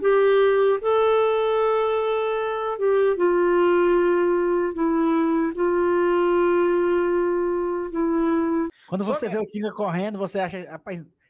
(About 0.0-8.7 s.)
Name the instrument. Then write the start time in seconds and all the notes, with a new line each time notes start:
clarinet
0.00 G4
0.81 A4
2.78 G4
3.16 F4
4.73 E4
5.54 F4
7.91 E4